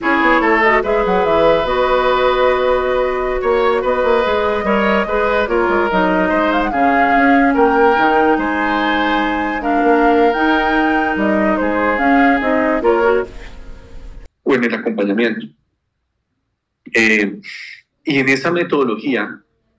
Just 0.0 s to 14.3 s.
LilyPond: <<
  \new Staff \with { instrumentName = "flute" } { \time 4/4 \tempo 4 = 145 cis''4. dis''8 e''8 fis''8 e''4 | dis''1~ | dis''16 cis''4 dis''2~ dis''8.~ | dis''4~ dis''16 cis''4 dis''4. f''16 |
fis''16 f''2 g''4.~ g''16~ | g''16 gis''2. f''8.~ | f''4 g''2 dis''4 | c''4 f''4 dis''4 cis''4 | }
  \new Staff \with { instrumentName = "oboe" } { \time 4/4 gis'4 a'4 b'2~ | b'1~ | b'16 cis''4 b'2 cis''8.~ | cis''16 b'4 ais'2 c''8.~ |
c''16 gis'2 ais'4.~ ais'16~ | ais'16 c''2. ais'8.~ | ais'1 | gis'2. ais'4 | }
  \new Staff \with { instrumentName = "clarinet" } { \time 4/4 e'4. fis'8 gis'2 | fis'1~ | fis'2~ fis'16 gis'4 ais'8.~ | ais'16 gis'4 f'4 dis'4.~ dis'16~ |
dis'16 cis'2. dis'8.~ | dis'2.~ dis'16 d'8.~ | d'4 dis'2.~ | dis'4 cis'4 dis'4 f'8 fis'8 | }
  \new Staff \with { instrumentName = "bassoon" } { \time 4/4 cis'8 b8 a4 gis8 fis8 e4 | b1~ | b16 ais4 b8 ais8 gis4 g8.~ | g16 gis4 ais8 gis8 fis4 gis8.~ |
gis16 cis4 cis'4 ais4 dis8.~ | dis16 gis2.~ gis8 ais16~ | ais4 dis'2 g4 | gis4 cis'4 c'4 ais4 | }
>>